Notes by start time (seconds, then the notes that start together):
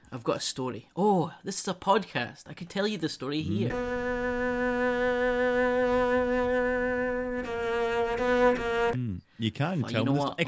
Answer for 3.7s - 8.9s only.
3.70 B3
7.44 A#3
8.18 B3
8.56 A#3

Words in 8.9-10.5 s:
Mm, you can Fine, tell you know what?